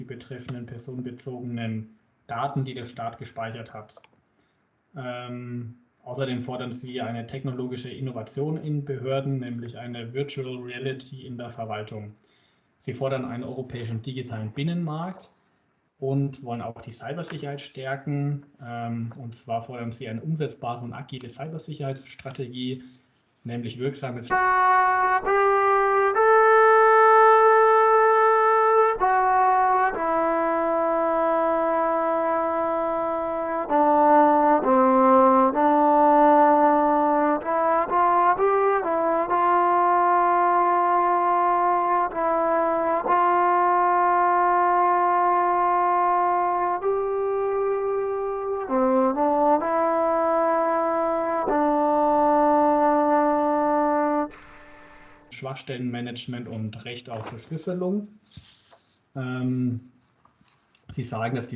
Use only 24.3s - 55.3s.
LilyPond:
\new Staff \with { instrumentName = "trombone" } { \time 4/4 \tempo 4 = 64 fis'4 g'4 a'2~ | a'4 fis'4 e'2~ | e'2 d'4 c'4 | d'2 e'8 f'8 g'8 e'8 |
f'2. e'4 | f'1 | g'2 c'8 d'8 e'4~ | e'4 d'2. | }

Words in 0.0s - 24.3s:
betreffenden personenbezogenen Daten, die der Staat gespeichert hat. Ähm, außerdem fordern sie eine technologische Innovation in Behörden, nämlich eine Virtual Reality in der Verwaltung. Sie fordern einen europäischen digitalen Binnenmarkt und wollen auch die Cybersicherheit stärken. Ähm, und zwar fordern sie eine umsetzbare und agile Cybersicherheitsstrategie, nämlich wirksames